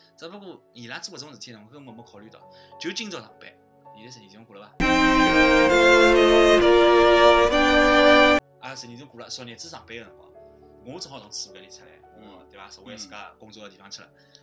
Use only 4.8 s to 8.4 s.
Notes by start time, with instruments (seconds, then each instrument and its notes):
4.80 cello C4, viola D#4, violin C5 G5
5.28 cello A#3
5.69 cello A3, viola F4, violin F5
6.15 violin D#5
6.60 cello A#3, violin A#4 D5
7.48 cello B3, viola D4, violin D5 G5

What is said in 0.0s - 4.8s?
只不过伊拉做搿种事体，我根本没考虑到。就今朝上班，现在十二点钟过了